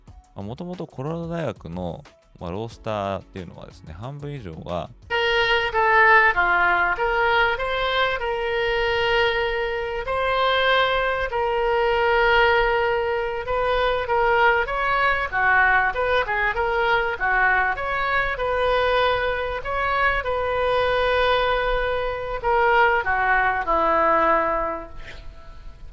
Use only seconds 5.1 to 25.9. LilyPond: \new Staff \with { instrumentName = "oboe" } { \time 4/4 \tempo 4 = 97 ais'4 a'4 f'4 ais'4 | c''4 ais'2. | c''2 ais'2~ | ais'4. b'4 ais'4 cis''8~ |
cis''8 fis'4 b'8 gis'8 ais'4 fis'8~ | fis'8 cis''4 b'2 cis''8~ | cis''8 b'2.~ b'8 | ais'4 fis'4 e'2 | }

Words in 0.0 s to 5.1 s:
もともとコロラド大学の、まあ、ロースターっていうのはですね、半分以上が